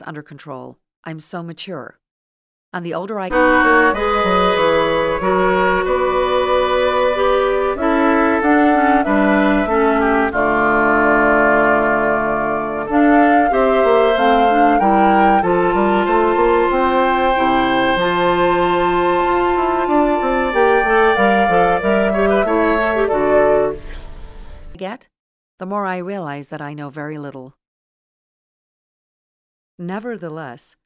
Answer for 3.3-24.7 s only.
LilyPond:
<<
  \new Staff \with { instrumentName = "flute" } { \time 4/4 \tempo 4 = 94 b'8 cis''8 dis''4 cis''2 | d''2. e''4 | fis''4 e''2 d''4~ | d''2. f''4 |
e''4 f''4 g''4 a''4~ | a''4 g''2 a''4~ | a''2. g''4 | f''4 e''2 d''4 | }
  \new Staff \with { instrumentName = "oboe" } { \time 4/4 fis'4 b'2 ais'4 | b'2. a'4~ | a'4 b'4 a'8 g'8 f'4~ | f'2. a'4 |
c''2 ais'4 a'8 ais'8 | c''1~ | c''2 d''2~ | d''4. cis''16 b'16 cis''4 a'4 | }
  \new Staff \with { instrumentName = "clarinet" } { \time 4/4 dis'4 gis'2 fis'4~ | fis'2 g'4 e'4 | d'8 cis'8 d'4 cis'4 a4~ | a2. d'4 |
g'4 c'8 d'8 e'4 f'4~ | f'2 e'4 f'4~ | f'2. g'8 a'8 | ais'8 a'8 ais'8 g'8 e'8 a'16 g'16 fis'4 | }
  \new Staff \with { instrumentName = "bassoon" } { \time 4/4 b8 ais8 gis8 fis8 e4 fis4 | b2. cis'4 | d'4 g4 a4 d4~ | d2. d'4 |
c'8 ais8 a4 g4 f8 g8 | a8 ais8 c'4 c4 f4~ | f4 f'8 e'8 d'8 c'8 ais8 a8 | g8 f8 g4 a4 d4 | }
>>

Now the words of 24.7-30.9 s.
get, the more I realize that I know very little. Nevertheless,